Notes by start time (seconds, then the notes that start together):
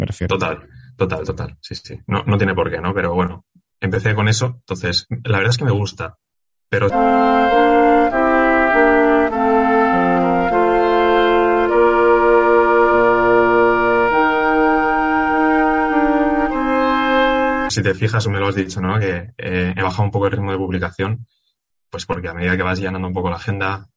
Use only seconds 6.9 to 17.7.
6.90 A3 C4 C5 F5
7.49 A#3 D4
8.10 C4 E4 G4 E5
8.69 A#3 D4
9.29 A3 C4 A4 F5
9.91 F3
10.21 A#4
10.49 A3 F4 C5
11.68 A#3 A#4 D5
12.91 A#2
14.10 D#3 D#4 G5
15.31 D#4
15.90 D4
16.50 C4 C5 G#5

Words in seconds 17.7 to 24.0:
si te fijas, me lo has dicho, ¿no? Que eh, he bajado un poco el ritmo de publicación, pues porque a medida que vas llenando un poco la agenda,